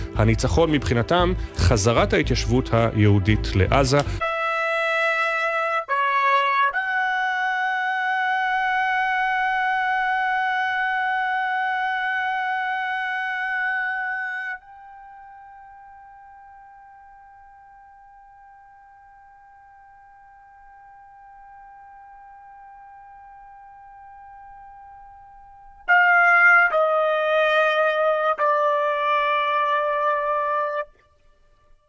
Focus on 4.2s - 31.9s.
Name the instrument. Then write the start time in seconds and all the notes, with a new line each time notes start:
trumpet
4.20 E5
5.87 C#5
6.72 F#5
14.60 G5
25.87 F5
26.71 D#5
28.38 D5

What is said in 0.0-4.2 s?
הניצחון מבחינתם, חזרת ההתיישבות היהודית לעזה.